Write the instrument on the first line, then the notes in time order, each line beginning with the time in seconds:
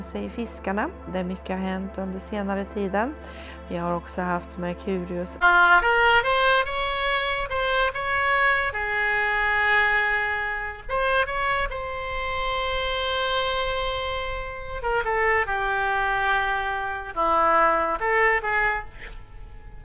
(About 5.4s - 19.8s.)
oboe
5.40 F4
5.81 A#4
6.23 C5
6.65 C#5
7.49 C5
7.94 C#5
8.72 G#4
10.89 C5
11.26 C#5
11.69 C5
14.82 A#4
15.04 A4
15.46 G4
17.14 E4
18.00 A4
18.42 G#4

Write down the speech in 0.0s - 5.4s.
sig i fiskarna, där mycket har hänt under senare tiden. Vi har också haft Merkurius